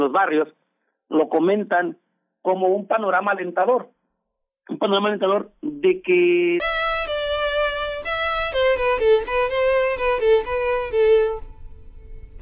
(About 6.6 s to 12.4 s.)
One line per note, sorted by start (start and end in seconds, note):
6.60 7.06 E5
7.06 8.02 D5
8.04 8.52 E5
8.52 8.76 C5
8.76 8.99 B4
8.99 9.23 A4
9.27 9.49 B4
9.49 9.97 C5
9.97 10.19 B4
10.19 10.43 A4
10.45 10.91 B4
10.91 11.39 A4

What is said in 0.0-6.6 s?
los barrios, lo comentan como un panorama alentador, un panorama alentador de que